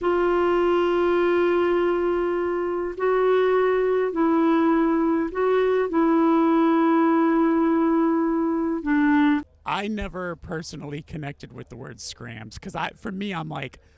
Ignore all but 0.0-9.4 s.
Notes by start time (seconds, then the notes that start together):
0.01 F4
2.97 F#4
4.12 E4
5.31 F#4
5.89 E4
8.82 D4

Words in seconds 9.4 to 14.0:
I never personally connected with the word skramz because I, for me, I'm like,